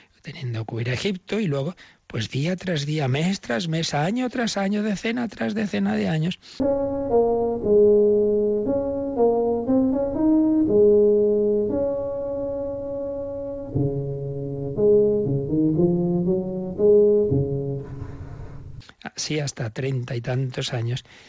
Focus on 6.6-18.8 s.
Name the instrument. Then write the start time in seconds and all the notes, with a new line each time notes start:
tuba
6.60 C#4
7.10 A#3
7.64 G#3
8.65 C#4
9.16 A#3
9.66 C4
9.92 C#4
10.15 D#4
10.68 G#3
11.69 C#4
13.75 C#3
14.76 G#3
15.24 C#3
15.48 D#3
15.77 F3
16.25 F#3
16.77 G#3
17.30 C#3